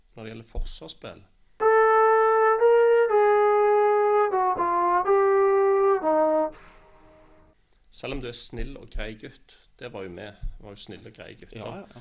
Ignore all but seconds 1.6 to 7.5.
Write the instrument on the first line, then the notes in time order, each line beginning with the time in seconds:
trombone
1.60 A4
2.59 A#4
3.09 G#4
4.31 F#4
4.58 F4
5.05 G4
6.01 D#4